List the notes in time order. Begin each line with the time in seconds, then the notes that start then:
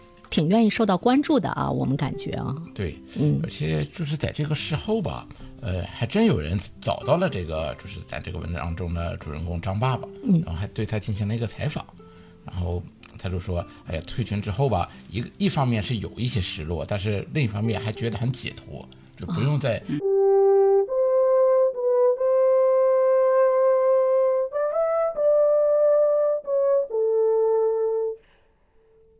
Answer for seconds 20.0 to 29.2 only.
20.00 G4
20.88 C5
21.74 B4
22.17 C5
24.51 D5
24.72 E5
25.15 D5
26.44 C#5
26.90 A4